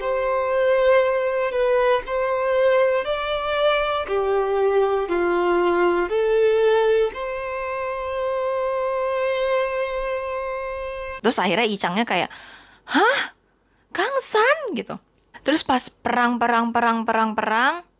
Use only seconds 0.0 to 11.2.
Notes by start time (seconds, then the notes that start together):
0.00 C5
1.51 B4
2.06 C5
3.05 D5
4.07 G4
5.08 F4
6.09 A4
7.13 C5